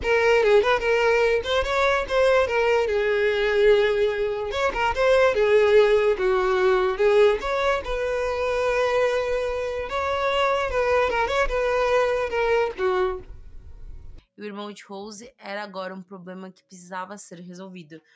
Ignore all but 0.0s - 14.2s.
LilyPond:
\new Staff \with { instrumentName = "violin" } { \time 4/4 \tempo 4 = 146 ais'4 gis'8 b'8 ais'4. c''8 | cis''4 c''4 ais'4 gis'4~ | gis'2. cis''8 ais'8 | c''4 gis'2 fis'4~ |
fis'4 gis'4 cis''4 b'4~ | b'1 | cis''2 b'4 ais'8 cis''8 | b'2 ais'4 fis'4 | }